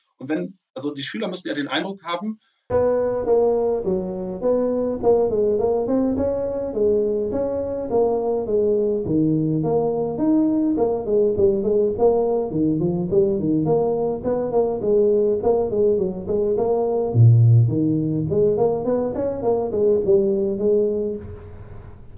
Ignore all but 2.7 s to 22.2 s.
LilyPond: \new Staff \with { instrumentName = "tuba" } { \time 4/4 \tempo 4 = 104 b4 ais4 fis4 b4 | ais8 gis8 ais8 c'8 cis'4 gis4 | cis'4 ais4 gis4 dis4 | ais4 dis'4 ais8 gis8 g8 gis8 |
ais4 dis8 f8 g8 dis8 ais4 | b8 ais8 gis4 ais8 gis8 fis8 gis8 | ais4 ais,4 dis4 gis8 ais8 | b8 cis'8 ais8 gis8 g4 gis4 | }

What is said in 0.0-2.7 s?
Und wenn, also die Schüler müssen ja den Eindruck haben,